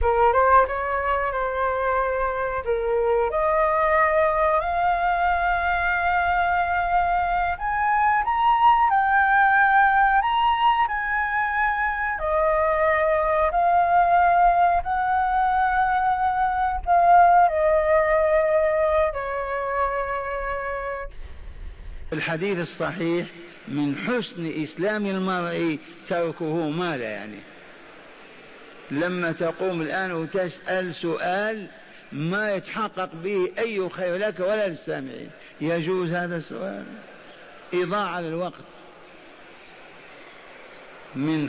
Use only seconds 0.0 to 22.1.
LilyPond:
\new Staff \with { instrumentName = "flute" } { \time 4/4 \tempo 4 = 91 ais'8 c''8 cis''4 c''2 | ais'4 dis''2 f''4~ | f''2.~ f''8 gis''8~ | gis''8 ais''4 g''2 ais''8~ |
ais''8 gis''2 dis''4.~ | dis''8 f''2 fis''4.~ | fis''4. f''4 dis''4.~ | dis''4 cis''2. | }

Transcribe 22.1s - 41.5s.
الحديث الصحيح من حسن إسلام المرء تركه ما لا يعني؟ لما تقوم الآن وتسأل سؤال ما يتحقق به أي خير لك ولا للسامعين يجوز هذا السؤال. إضاعة للوقت. من